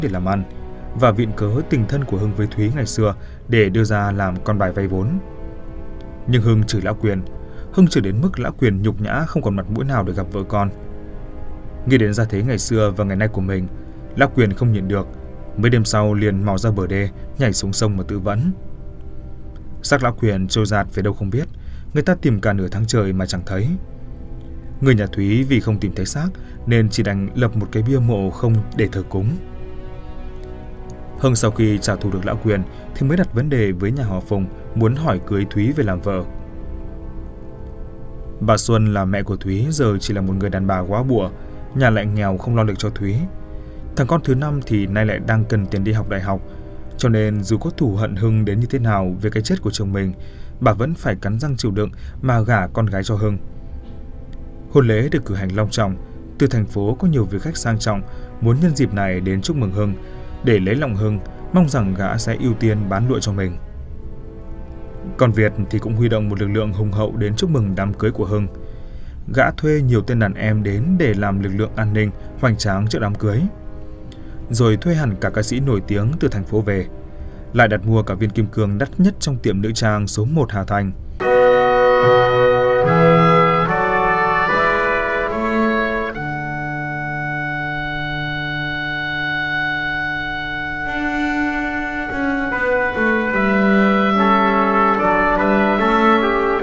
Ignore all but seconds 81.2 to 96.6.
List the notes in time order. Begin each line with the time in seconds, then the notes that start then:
81.20 B3 F#4 D#5
82.03 B2
82.83 E3 G#4 E5
83.66 F#3 F#4 A4 D5
84.47 G#3 E4 B4
85.30 A3 A4 C#5
86.14 D3 D4 F#5
90.86 D4
92.11 C#4
92.51 B3 B4
92.96 A3
93.32 G3 E5
94.15 C#4 A4
94.96 F#3 D4 D5
95.37 G3 B4 E5
95.78 A3 C#4 A4
96.22 G4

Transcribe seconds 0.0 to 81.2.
để làm ăn và viện cớ tình thân của Hưng với Thúy ngày xưa để đưa ra làm con bài vay vốn. Nhưng Hưng chửi Lão Quyền, Hưng chửi đến mức Lão Quyền nhục nhã không còn mặt mũi nào để gặp vợ con. Nghĩ đến gia thế ngày xưa và ngày nay của mình, Lão Quyền không nhịn được, mấy đêm sau liền mò ra bờ đê, nhảy xuống sông mà tự vẫn. Xác Lão Quyền trôi giạt về đâu không biết, người ta tìm cả nửa tháng trời mà chẳng thấy. Người nhà Thúy vì không tìm thấy xác nên chỉ đành lập một cái bia mộ không để thờ cúng. Hưng sau khi trả thù được lão quyền thì mới đặt vấn đề với nhà họ Phùng muốn hỏi cưới Thúy về làm vợ. Bà Xuân là mẹ của Thúy giờ chỉ là một người đàn bà quá bùa, nhà lại nghèo không lo được cho Thúy. Thằng con thứ năm thì nay lại đang cần tiền đi học đại học, cho nên dù có thù hận Hưng đến như thế nào về cái chết của chồng mình, bà vẫn phải cắn răng chịu đựng mà gả con gái cho Hưng. Hôn lễ được cử hành long trọng, từ thành phố có nhiều vị khách sang trọng muốn nhân dịp này đến chúc mừng Hưng, để lấy lòng Hưng, mong rằng gã sẽ ưu tiên bán lụa cho mình. Còn Việt thì cũng huy động một lực lượng hùng hậu đến chúc mừng đám cưới của Hưng. gã thuê nhiều tên đàn em đến để làm lực lượng an ninh hoành tráng trước đám cưới. Rồi thuê hẳn cả ca sĩ nổi tiếng từ thành phố về, lại đặt mua cả viên kim cương đắt nhất trong tiệm nữ trang số 1 Hà Thành,